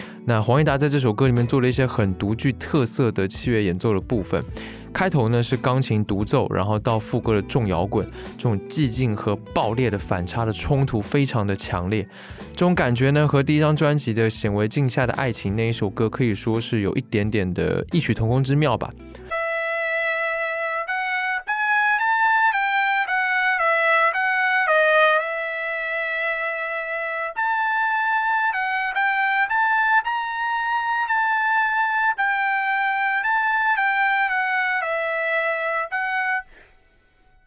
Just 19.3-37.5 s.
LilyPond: \new Staff \with { instrumentName = "trumpet" } { \time 4/4 \tempo 4 = 112 e''2. fis''4 | gis''4 a''4 g''4 fis''4 | e''4 fis''4 dis''4 e''4~ | e''2. a''4~ |
a''4~ a''16 fis''8. g''4 a''4 | ais''2 a''2 | g''2 a''4 g''4 | fis''4 e''2 fis''4 | }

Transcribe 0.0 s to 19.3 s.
那黄义达在这首歌里面做了一些很独具特色的器乐演奏的部分。开头呢是钢琴独奏，然后到副歌的重摇滚，这种寂静和爆裂的反差的冲突非常的强烈。这种感觉呢和第一张专辑的《显微镜下的爱情》那一首歌可以说是有一点点的异曲同工之妙吧。